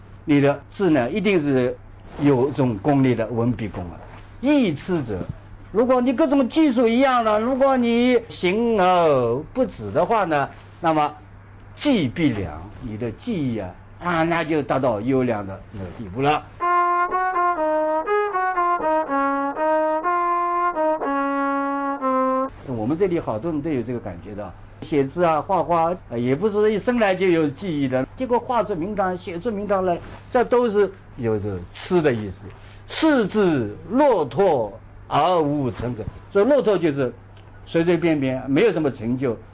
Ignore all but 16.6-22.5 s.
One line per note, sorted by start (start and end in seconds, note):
16.60 17.09 F4
17.11 17.34 F#4
17.34 17.56 F4
17.56 18.05 D#4
18.06 18.30 G#4
18.32 18.55 F#4
18.55 18.80 F4
18.81 19.06 D#4
19.06 19.55 C#4
19.55 20.03 D#4
20.03 20.74 F4
20.74 20.99 D#4
21.04 22.00 C#4
22.00 22.49 C4